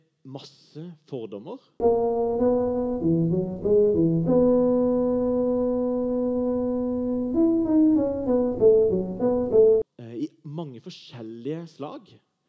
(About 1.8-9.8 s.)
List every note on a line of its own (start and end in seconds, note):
1.80 2.38 A#3
2.38 3.00 B3
3.01 3.30 E3
3.30 3.61 F#3
3.63 3.94 G#3
3.94 4.25 E3
4.26 7.34 B3
7.34 7.64 E4
7.64 7.95 D#4
7.95 8.26 C#4
8.26 8.57 B3
8.59 8.90 A3
8.90 9.19 F#3
9.19 9.50 B3
9.51 9.82 A3